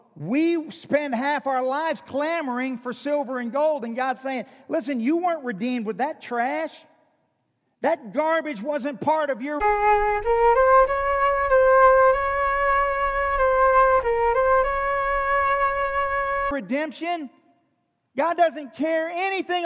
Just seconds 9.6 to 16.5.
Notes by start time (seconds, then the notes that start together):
9.60 G#4
10.24 A#4
10.54 C5
10.87 C#5
11.49 C5
12.12 C#5
13.38 C5
14.03 A#4
14.34 C5
14.63 C#5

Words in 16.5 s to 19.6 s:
redemption. God doesn't care anything